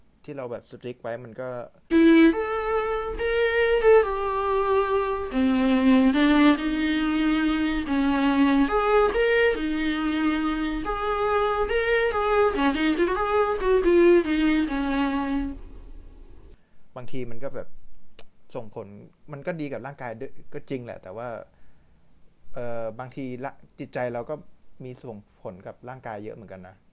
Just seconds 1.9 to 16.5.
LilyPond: \new Staff \with { instrumentName = "viola" } { \time 4/4 \tempo 4 = 141 e'4 a'2 ais'4~ | ais'8 a'8 g'2. | c'2 d'4 dis'4~ | dis'2 cis'2 |
gis'4 ais'4 dis'2~ | dis'4 gis'2 ais'4 | gis'4 cis'8 dis'8 f'16 fis'16 gis'4 fis'8 | f'4 dis'4 cis'2 | }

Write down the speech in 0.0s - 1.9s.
ที่เราแบบสตริกไว้มันก็